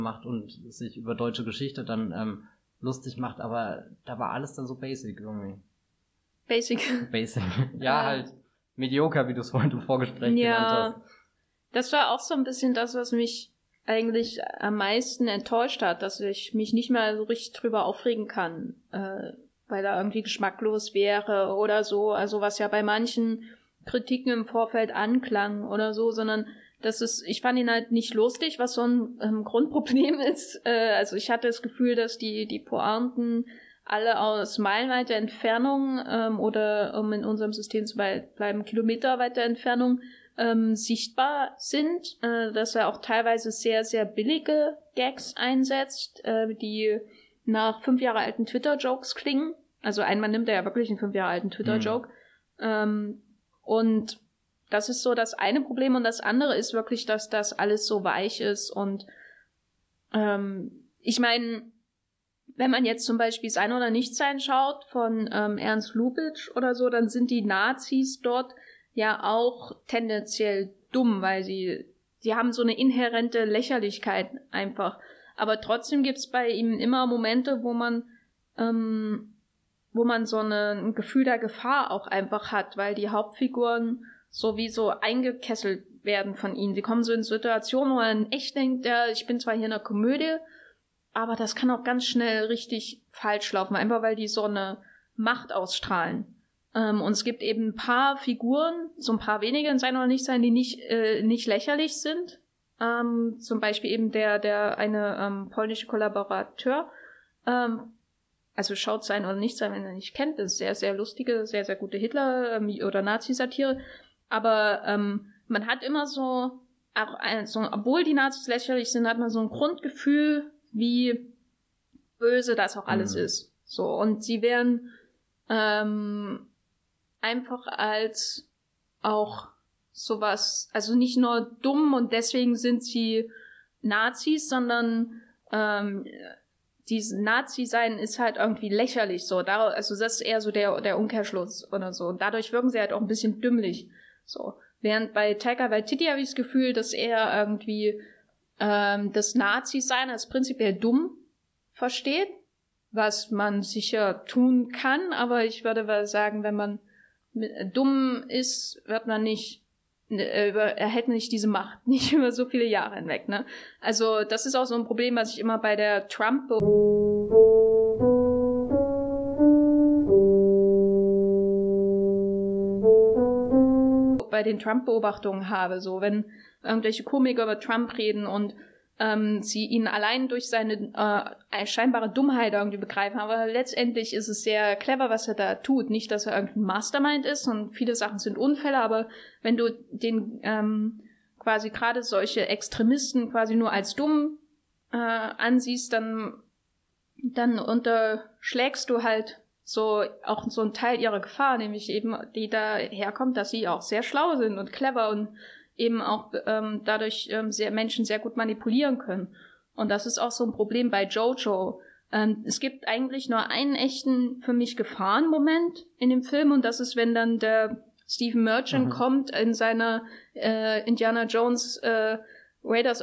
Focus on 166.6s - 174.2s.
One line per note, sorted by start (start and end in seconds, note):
166.60 167.29 G#3
167.30 167.99 A3
167.99 168.68 B3
168.70 169.37 C#4
169.37 170.06 D4
170.07 172.82 G3
172.82 173.15 A3
173.15 173.49 B3
173.50 174.19 C4